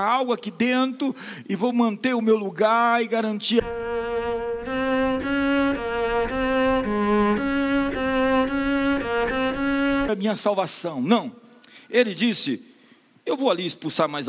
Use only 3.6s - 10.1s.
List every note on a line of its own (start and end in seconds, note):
3.60 4.66 A#3
4.66 5.20 C4
5.23 5.75 C#4
5.75 6.29 A#3
6.29 6.83 C4
6.84 7.37 G#3
7.37 7.91 C#4
7.94 8.48 C4
8.48 9.01 C#4
9.01 9.28 A#3
9.29 9.54 C4
9.54 10.08 C#4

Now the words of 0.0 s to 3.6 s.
algo aqui dentro e vou manter o meu lugar e garantir